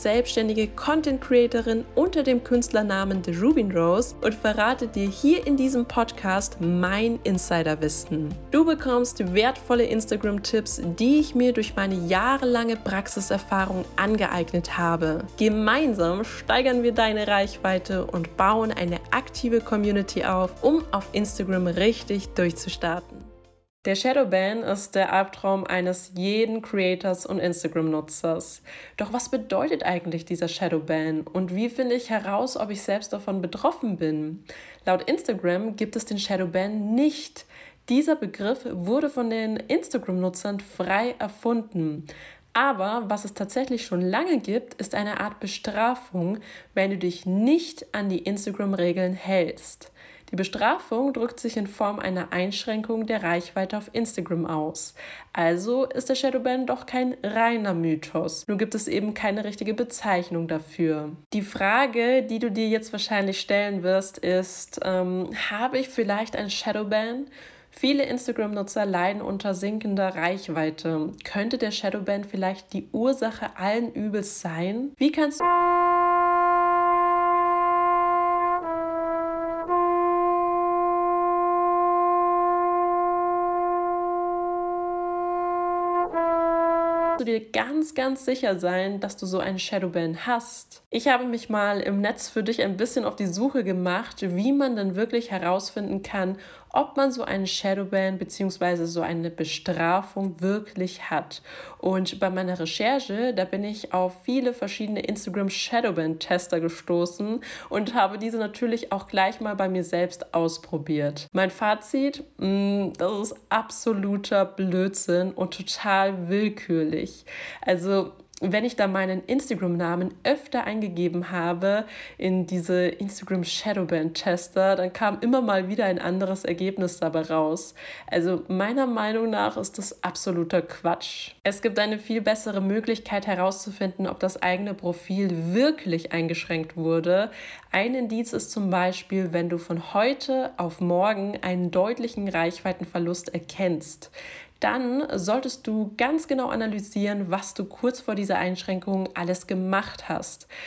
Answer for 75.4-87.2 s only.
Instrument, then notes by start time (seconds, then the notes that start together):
trombone
75.40 F4
78.61 E4
79.67 F4
86.12 E4